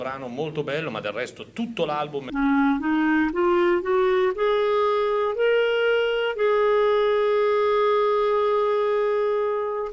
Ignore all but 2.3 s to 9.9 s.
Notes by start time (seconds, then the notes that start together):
2.30 C#4
2.79 D#4
3.32 F4
3.82 F#4
4.35 G#4
5.35 A#4
6.35 G#4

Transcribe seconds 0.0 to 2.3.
brano molto bello, ma del resto tutto l'album